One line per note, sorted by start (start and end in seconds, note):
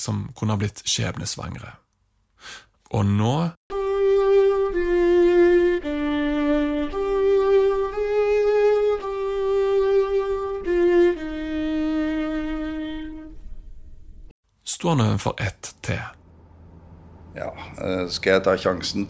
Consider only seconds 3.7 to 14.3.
3.70 4.73 G4
4.73 5.80 F4
5.83 6.90 D4
6.91 7.92 G4
7.92 8.99 G#4
9.00 10.61 G4
10.65 11.16 F4
11.16 13.30 D#4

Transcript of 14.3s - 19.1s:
sto han overfor ett til. Ja, eh, skal jeg ta sjansen